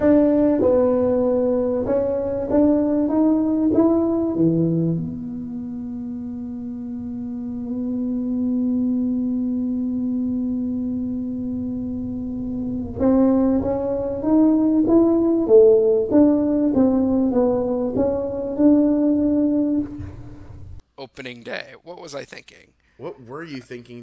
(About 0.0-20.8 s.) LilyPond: \new Staff \with { instrumentName = "tuba" } { \time 4/4 \tempo 4 = 97 d'4 b2 cis'4 | d'4 dis'4 e'4 e4 | b1~ | b1~ |
b1~ | b4 c'4 cis'4 dis'4 | e'4 a4 d'4 c'4 | b4 cis'4 d'2 | }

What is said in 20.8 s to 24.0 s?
opening day? What was I thinking? what were you thinking?